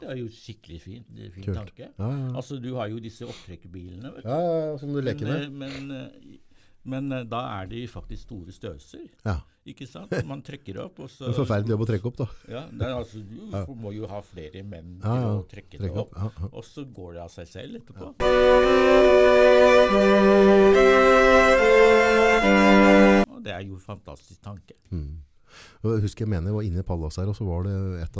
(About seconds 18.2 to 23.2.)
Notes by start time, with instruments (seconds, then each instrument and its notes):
18.20 cello B3, viola F#4, violin B4 D5
18.63 cello C4
19.05 cello B3
19.88 cello G3, viola G4
20.72 cello C4, violin C5 E5
21.57 cello A3, viola A4, violin F5
22.41 cello G3, viola D4, violin B4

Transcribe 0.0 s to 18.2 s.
Det er jo skikkelig fint. Det er fin Kult. tanke. Ja, ja. Altså, Du har jo disse opptrekkbilene. vet du. Ja, ja, som du leker Men, med. Men, men, eh, men eh, da er de faktisk store størrelser. Ja, Ikke sant? Man trekker opp, og så er forferdelig jobb å trekke opp da. ja, er altså, Du må jo ha flere menn til å trekke det opp. Og så går det av seg selv etterpå.